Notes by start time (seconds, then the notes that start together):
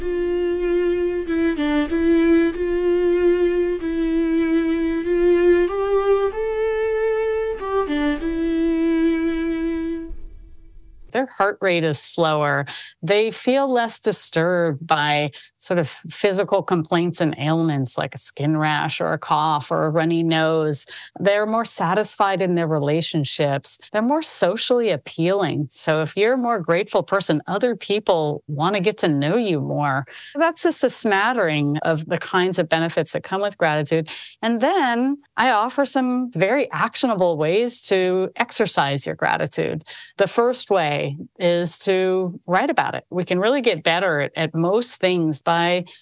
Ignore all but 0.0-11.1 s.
0.00 F4
1.27 E4
1.56 D4
1.90 E4
2.53 F4
3.80 E4
5.05 F4
5.68 G4
6.32 A4
7.59 G4
7.87 D4
8.20 E4